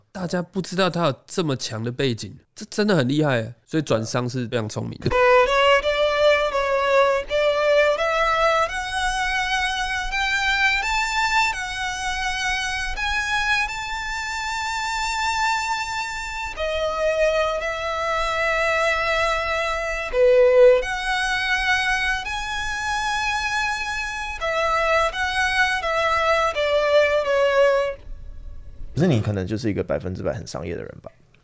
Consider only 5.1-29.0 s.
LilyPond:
\new Staff \with { instrumentName = "violin" } { \time 4/4 \tempo 4 = 84 b'8 cis''8 d''4 cis''4 d''4 | e''4 fis''2 g''4 | a''4 fis''2 gis''4 | a''1 |
dis''4. e''2~ e''8~ | e''4 b'4 fis''2 | gis''2. e''4 | fis''4 e''4 d''4 cis''4 | }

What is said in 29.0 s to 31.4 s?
是你可能就是一个百分之百很商业的人吧？